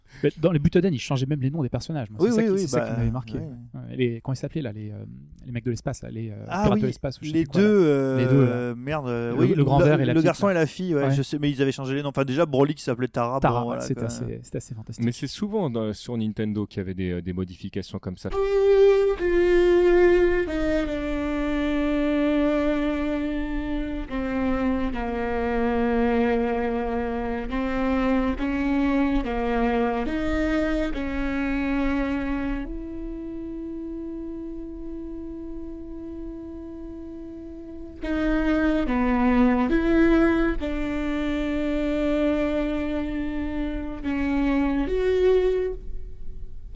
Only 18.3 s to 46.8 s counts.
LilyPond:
\new Staff \with { instrumentName = "viola" } { \time 4/4 \tempo 4 = 70 g'4 f'4. dis'8 d'4~ | d'2~ d'8. c'4 ais16~ | ais2~ ais8. c'4 cis'16~ | cis'8. ais4 dis'4 cis'4~ cis'16~ |
cis'8. e'2.~ e'16~ | e'2. dis'4 | b4 e'4 d'2~ | d'2 cis'4 fis'4 | }